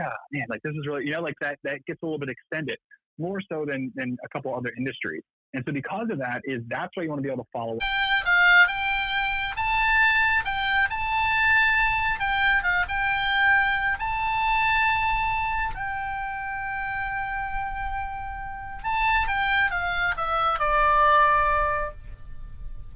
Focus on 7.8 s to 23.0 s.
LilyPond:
\new Staff \with { instrumentName = "oboe" } { \time 4/4 \tempo 4 = 136 g''4 f''4 g''2 | a''2 g''4 a''4~ | a''2 g''4 f''8 g''8~ | g''2 a''2~ |
a''2 g''2~ | g''1~ | g''4 a''4 g''4 f''4 | e''4 d''2. | }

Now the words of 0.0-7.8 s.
ah, man, like this is really, you know, like that, that gets a little bit extended more so than, than a couple other industries. And so because of that is that's why you want to be able to follow